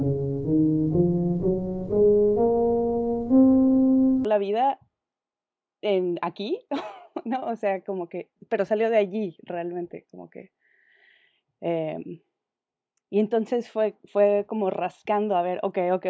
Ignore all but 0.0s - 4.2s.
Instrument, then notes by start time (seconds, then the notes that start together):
tuba
0.00 C#3
0.44 D#3
0.93 F3
1.41 F#3
1.90 G#3
2.36 A#3
3.29 C4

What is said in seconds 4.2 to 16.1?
la vida? en aquí, ¿no? O sea, como que, pero salió de allí realmente, como que... Em, y entonces fue, fue como rascando, a ver, ok, ok,